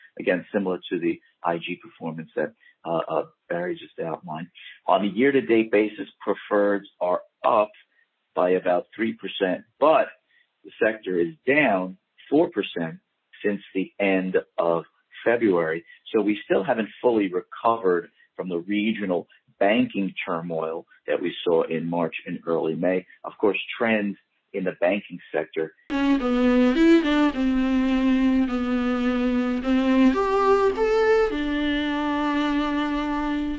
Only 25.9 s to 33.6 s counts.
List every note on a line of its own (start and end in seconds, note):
25.90 26.19 C#4
26.19 26.75 B3
26.75 27.02 E4
27.02 27.31 D4
27.34 28.48 C4
28.48 29.62 B3
29.62 30.13 C4
30.13 30.71 G4
30.76 31.30 A4
31.30 33.59 D4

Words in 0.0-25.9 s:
Again, similar to the IG performance that uh, uh, Barry just outlined. On a year-to-date basis, preferreds are up by about 3%, but the sector is down 4% since the end of February. So we still haven't fully recovered from the regional banking turmoil that we saw in March and early May. Of course, trends in the banking sector